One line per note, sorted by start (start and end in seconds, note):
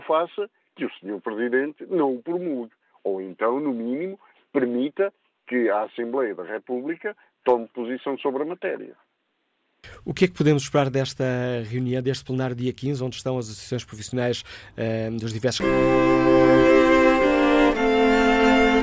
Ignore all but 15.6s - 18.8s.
15.60 16.66 C3
15.60 17.22 E4
15.60 17.75 G4
15.60 17.74 C5
16.66 17.20 C4
17.22 17.72 A#3
17.22 17.75 D4
17.72 18.80 A3
17.72 18.83 C4
17.72 18.83 A4
17.72 18.83 F5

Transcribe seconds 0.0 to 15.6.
faça, que o Sr. Presidente não o promulgue. Ou então, no mínimo, permita que a Assembleia da República tome posição sobre a matéria. O que é que podemos esperar desta reunião, deste plenário dia 15, onde estão as associações profissionais eh, dos diversos